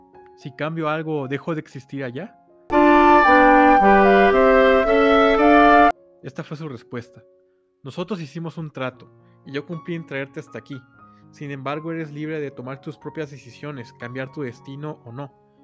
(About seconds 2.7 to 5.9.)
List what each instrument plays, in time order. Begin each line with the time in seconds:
2.70 bassoon D4, clarinet F4, oboe D5, flute A5
3.23 bassoon B3, clarinet D4, flute G5
3.79 bassoon G3, clarinet G4, oboe B4
4.04 flute F5
4.30 bassoon C4, oboe C5, flute E5
4.84 bassoon C#4, clarinet A4, oboe E5
5.37 bassoon D4, oboe D5, flute F5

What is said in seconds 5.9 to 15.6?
Esta fue su respuesta. Nosotros hicimos un trato, y yo cumplí en traerte hasta aquí. Sin embargo, eres libre de tomar tus propias decisiones, cambiar tu destino o no.